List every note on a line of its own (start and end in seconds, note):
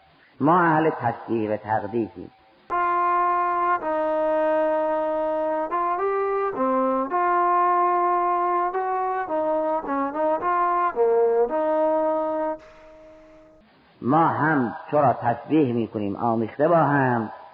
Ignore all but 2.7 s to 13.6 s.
2.70 3.80 F4
3.80 5.70 D#4
5.70 5.98 F4
5.98 6.53 G4
6.55 7.09 C4
7.09 8.73 F4
8.73 9.28 F#4
9.28 9.83 D#4
9.86 10.13 C#4
10.13 10.40 D#4
10.40 10.94 F4
10.94 11.48 A#3
11.48 12.58 D#4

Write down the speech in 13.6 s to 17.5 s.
ما هم تو را تسبیح می‌کنیم آمیخته با هم